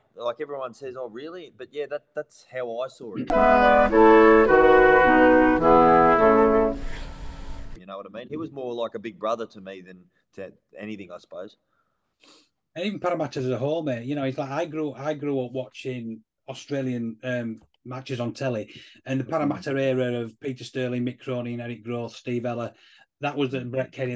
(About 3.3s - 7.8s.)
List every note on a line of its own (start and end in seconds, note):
3.30 3.91 G#3
3.30 3.89 B3
3.30 3.89 B4
3.30 3.59 E5
3.60 3.88 D5
3.89 4.47 A3
3.89 4.44 E4
3.89 4.48 A4
3.89 4.45 C#5
4.44 5.02 D#3
4.44 5.01 F#4
4.44 5.60 F#4
4.44 5.60 B4
5.02 5.57 B2
5.02 5.60 D#4
5.57 6.14 E3
5.57 6.16 B3
5.57 6.75 E4
5.57 6.17 G#4
6.16 6.76 C#3
6.16 6.73 A3
6.16 6.75 A4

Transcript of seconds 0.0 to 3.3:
Like everyone says, oh really? But yeah, that that's how I saw him.